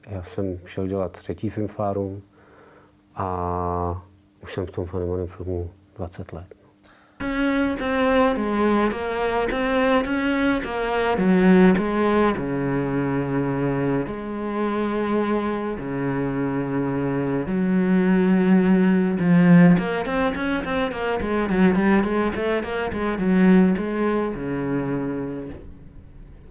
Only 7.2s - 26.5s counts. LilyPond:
\new Staff \with { instrumentName = "cello" } { \time 4/4 \tempo 4 = 105 cis'4 c'4 gis4 ais4 | c'4 cis'4 ais4 fis4 | gis4 cis2. | gis2. cis4~ |
cis2 fis2~ | fis4 f4 ais8 c'8 cis'8 c'8 | ais8 gis8 fis8 g8 gis8 a8 ais8 gis8 | fis4 gis4 cis2 | }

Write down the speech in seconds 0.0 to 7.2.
Já jsem šel dělat třetí filmfárum a už jsem v tom animovaném filmu 20 let.